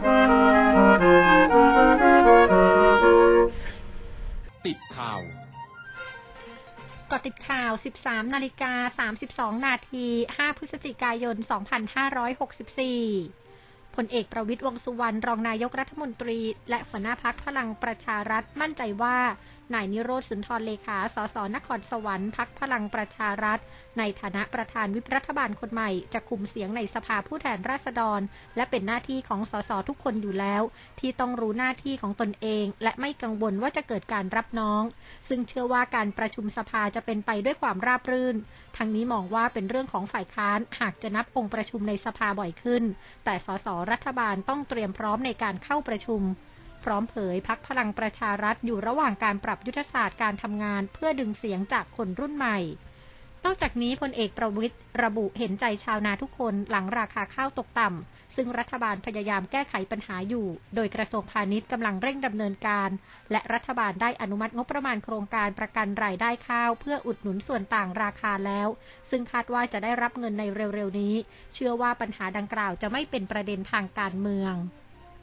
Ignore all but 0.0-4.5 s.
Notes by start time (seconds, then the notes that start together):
0.00 G#3 C4 C5 D#5
0.28 A#4
0.52 G#4
0.73 G3 A#4
0.97 F3 F4 C5 G#5
1.24 D#4
1.47 A#3 C#4 A#4 F#5
1.73 C4 D#4
1.96 C#4 F4 G#4 F5
2.23 A#3 C#5
2.46 F#3 F#4 A#4 D#5
2.74 G#3
2.98 A#3 F4 C#5